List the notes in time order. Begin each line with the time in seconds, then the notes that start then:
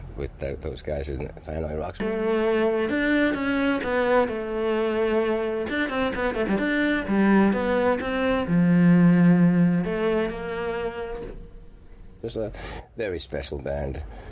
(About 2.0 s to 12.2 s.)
2.00 A3
2.89 D4
3.34 C#4
3.83 B3
4.28 A3
5.69 D4
5.89 C4
6.15 B3
6.34 A3
6.48 G3
6.58 D4
7.07 G3
7.53 B3
8.00 C4
8.47 F3
9.84 A3
10.29 A#3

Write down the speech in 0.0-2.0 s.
with the, those guys in Hanoi Rocks.